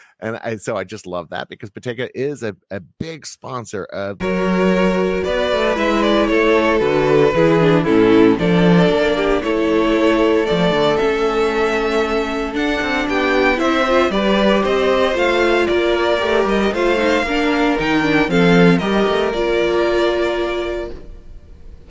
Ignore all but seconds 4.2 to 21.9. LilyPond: <<
  \new Staff \with { instrumentName = "violin" } { \time 4/4 \tempo 4 = 115 cis''2 d''4 e''8 d''8 | cis''4 b'2 a'4 | d''2 cis''2 | d''4 e''2. |
fis''4 g''4 e''4 d''4 | dis''4 f''4 d''4. dis''8 | f''2 g''4 f''4 | dis''4 d''2. | }
  \new Staff \with { instrumentName = "violin" } { \time 4/4 ais'2 b'2 | a'2 gis'4 e'4 | a'4. g'8 a'2~ | a'1~ |
a'4 g'4 c''4 b'4 | c''2 ais'2 | c''4 ais'2 a'4 | ais'1 | }
  \new Staff \with { instrumentName = "viola" } { \time 4/4 fis'2. e'4~ | e'4 fis'4 e'8 d'8 cis'4 | d'2 e'2 | a4 cis'2. |
d'2 e'8 f'8 g'4~ | g'4 f'2 g'4 | f'8 dis'8 d'4 dis'8 d'8 c'4 | g'4 f'2. | }
  \new Staff \with { instrumentName = "cello" } { \time 4/4 fis2 b8 a8 gis4 | a4 d4 e4 a,4 | f4 ais4 a2 | f8 d8 a2. |
d'8 c'8 b4 c'4 g4 | c'4 a4 ais4 a8 g8 | a4 ais4 dis4 f4 | g8 a8 ais2. | }
>>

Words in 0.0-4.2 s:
and I so I just love that because Bottega is a, a big sponsor of